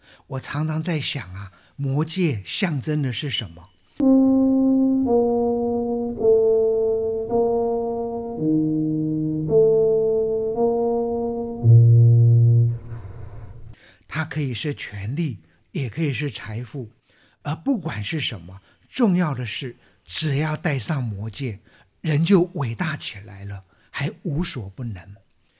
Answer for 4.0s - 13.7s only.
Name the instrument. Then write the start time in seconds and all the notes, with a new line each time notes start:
tuba
4.00 C4
5.06 A#3
6.19 A3
7.29 A#3
8.37 D#3
9.48 A3
10.55 A#3
11.62 A#2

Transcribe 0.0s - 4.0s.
我常常在想啊，魔戒象征的是什么？